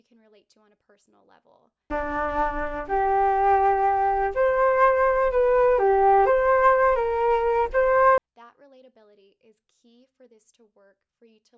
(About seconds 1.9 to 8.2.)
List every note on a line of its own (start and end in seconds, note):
1.90 2.87 D4
2.88 4.33 G4
4.34 5.31 C5
5.31 5.78 B4
5.78 6.26 G4
6.26 6.95 C5
6.95 7.68 A#4
7.73 8.18 C5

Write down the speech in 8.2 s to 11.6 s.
That relatability is key for this to work, for you to